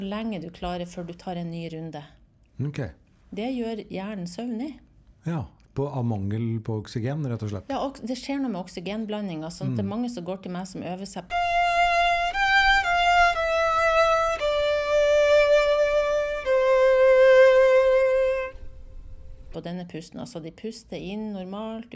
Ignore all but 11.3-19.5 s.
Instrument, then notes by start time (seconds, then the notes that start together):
violin
11.30 F5
12.33 G5
12.83 F5
13.35 E5
14.39 D5
16.44 C5